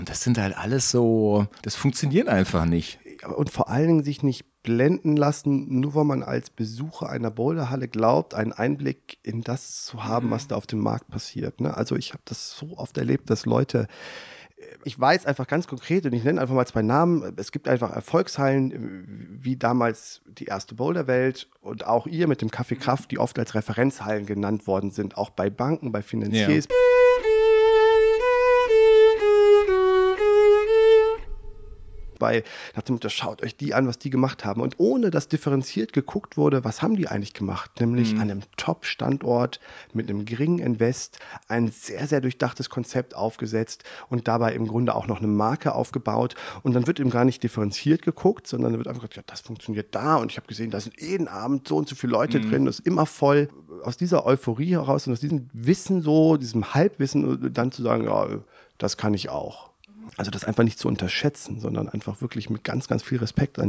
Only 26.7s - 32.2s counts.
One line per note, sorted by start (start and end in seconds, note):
26.70 27.19 B4
27.23 28.19 A4
28.19 28.68 B4
28.68 29.17 A4
29.19 29.67 G#4
29.67 30.16 F#4
30.18 30.67 G#4
30.67 31.16 A4